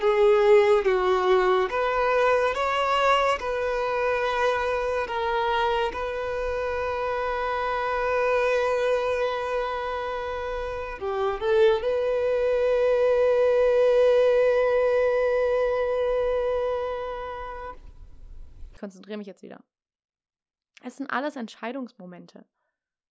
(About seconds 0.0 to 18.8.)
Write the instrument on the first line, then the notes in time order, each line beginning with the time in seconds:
violin
0.00 G#4
0.84 F#4
1.70 B4
2.54 C#5
3.40 B4
5.07 A#4
5.92 B4
10.99 G4
11.40 A4
11.82 B4